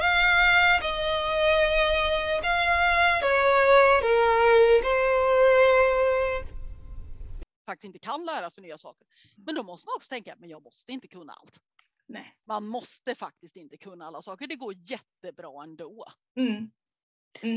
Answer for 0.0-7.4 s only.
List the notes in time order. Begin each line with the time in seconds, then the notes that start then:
0.00 F5
0.81 D#5
2.43 F5
3.22 C#5
4.01 A#4
4.82 C5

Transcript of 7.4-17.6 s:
faktiskt inte kan lära sig nya saker. Men då måste man också tänka, men jag måste inte kunna allt. Nej. Man måste faktiskt inte kunna alla saker. Det går jättebra ändå. Mm. Mm.